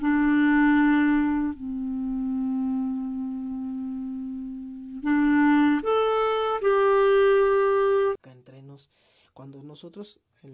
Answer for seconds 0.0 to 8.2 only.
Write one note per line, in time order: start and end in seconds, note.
0.00 1.53 D4
1.53 5.03 C4
5.03 5.81 D4
5.82 6.60 A4
6.61 8.15 G4